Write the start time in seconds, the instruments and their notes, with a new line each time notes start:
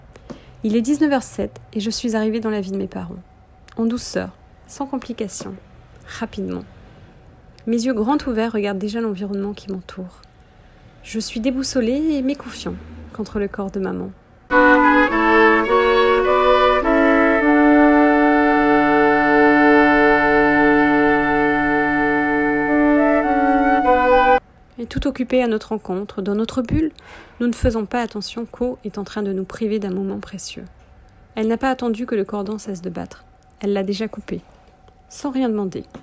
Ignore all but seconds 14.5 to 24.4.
14.50 bassoon B3, clarinet D4, oboe F#4, flute B4
14.83 oboe G#4
15.06 bassoon A3, clarinet E4, oboe A4, flute C#5
15.63 bassoon A#3, clarinet F#4, oboe C#5
16.23 bassoon B3, oboe B4, flute D5
16.81 bassoon C#4, clarinet E4, oboe A4, flute E5
17.39 bassoon D4, clarinet D4, flute F#5
18.56 bassoon D3
22.65 bassoon D4
22.95 flute E5
23.22 bassoon C#4, flute F#5
23.83 bassoon B3, oboe B4
24.10 flute G5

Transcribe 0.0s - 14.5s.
Il est 19h07 et je suis arrivée dans la vie de mes parents. En douceur, sans complications, rapidement. Mes yeux grands ouverts regardent déjà l'environnement qui m'entoure. Je suis déboussolée et méconfiant contre le corps de maman.